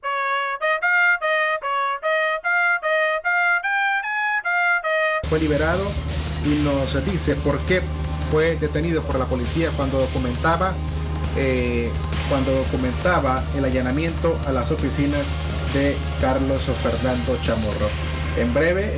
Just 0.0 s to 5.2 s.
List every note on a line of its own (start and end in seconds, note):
0.02 0.60 C#5
0.60 0.80 D#5
0.81 1.20 F5
1.20 1.61 D#5
1.61 2.02 C#5
2.02 2.42 D#5
2.43 2.82 F5
2.82 3.22 D#5
3.24 3.62 F5
3.62 4.02 G5
4.02 4.43 G#5
4.44 4.82 F5
4.82 5.23 D#5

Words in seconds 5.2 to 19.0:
fue liberado y nos dice por qué fue detenido por la policía cuando documentaba eh, cuando documentaba el allanamiento a las oficinas de Carlos Fernando Chamorro. En breve